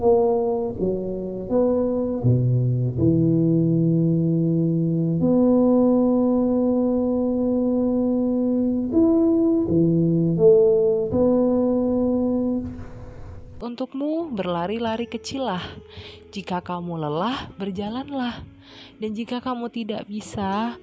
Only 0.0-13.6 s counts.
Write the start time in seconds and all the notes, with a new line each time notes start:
0.00 A#3
0.79 F#3
1.49 B3
2.23 B2
2.98 E3
5.20 B3
8.92 E4
9.68 E3
10.37 A3
11.11 B3